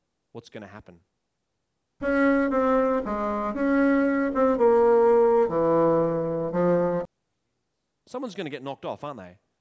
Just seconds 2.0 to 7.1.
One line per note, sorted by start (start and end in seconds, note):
2.01 2.50 C#4
2.50 3.02 C4
3.05 3.54 G#3
3.54 4.31 C#4
4.34 4.57 C4
4.57 5.48 A#3
5.48 6.51 E3
6.52 7.03 F3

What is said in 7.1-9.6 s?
Someone's going to get knocked off, aren't they?